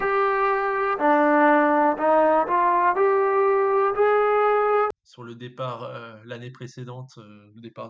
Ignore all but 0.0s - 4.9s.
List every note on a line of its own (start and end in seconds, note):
0.00 0.98 G4
0.98 1.97 D4
1.97 2.46 D#4
2.47 2.95 F4
2.95 3.93 G4
3.94 4.90 G#4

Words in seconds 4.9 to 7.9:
sur le départ l'année précédente, le départ